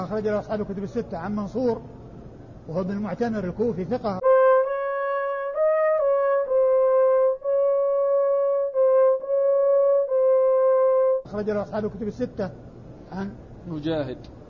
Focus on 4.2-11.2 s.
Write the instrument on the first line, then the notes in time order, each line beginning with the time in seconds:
horn
4.21 C5
4.64 C#5
5.54 D#5
5.99 C#5
6.46 C5
7.41 C#5
8.73 C5
9.20 C#5
10.07 C5